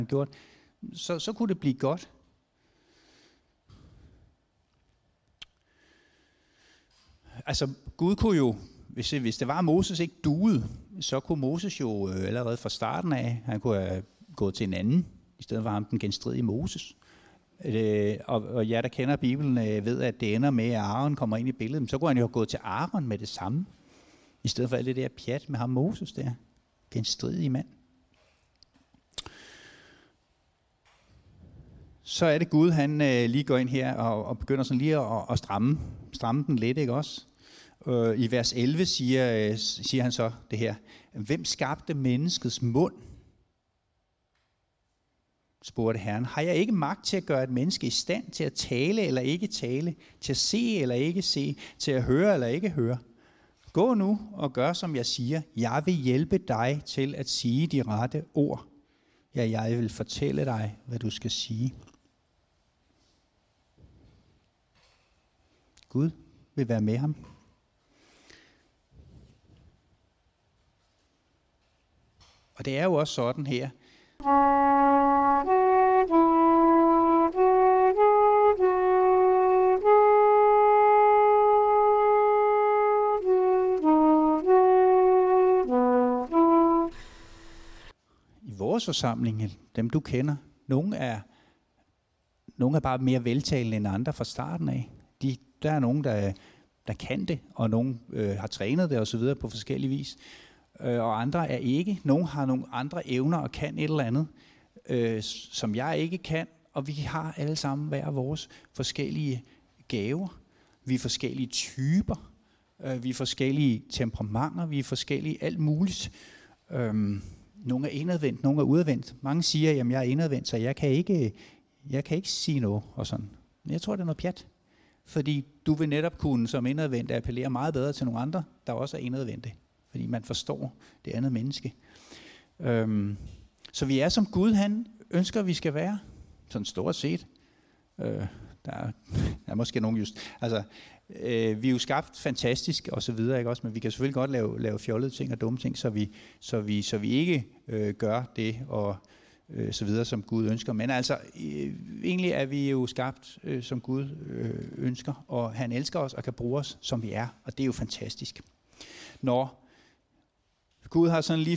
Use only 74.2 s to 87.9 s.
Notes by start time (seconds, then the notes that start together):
74.20 C#4
75.43 F#4
76.06 E4
77.32 F#4
77.93 G#4
78.55 F#4
79.80 G#4
83.20 F#4
83.79 D#4
84.41 F#4
85.64 B3
86.28 E4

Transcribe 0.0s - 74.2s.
gjort, så, så kunne det blive godt. Altså, Gud kunne jo, hvis, hvis det var, Moses ikke duede, så kunne Moses jo øh, allerede fra starten af, han kunne have gået til en anden, i stedet for ham den genstridige Moses. Øh, og, og jer, der kender Bibelen, øh, ved, at det ender med, at Aaron kommer ind i billedet. Så kunne han jo have gået til Aaron med det samme, i stedet for alt det der pjat med ham Moses der. Det er en stridig mand. Så er det Gud, han øh, lige går ind her og, og begynder sådan lige at, at stramme, stramme den lidt, ikke også? Øh, I vers 11 siger, øh, siger han så det her. Hvem skabte menneskets mund? Spurgte Herren. Har jeg ikke magt til at gøre et menneske i stand til at tale eller ikke tale, til at se eller ikke se, til at høre eller ikke høre? Gå nu og gør, som jeg siger. Jeg vil hjælpe dig til at sige de rette ord. Ja, jeg vil fortælle dig, hvad du skal sige. Gud vil være med ham. Og det er jo også sådan her,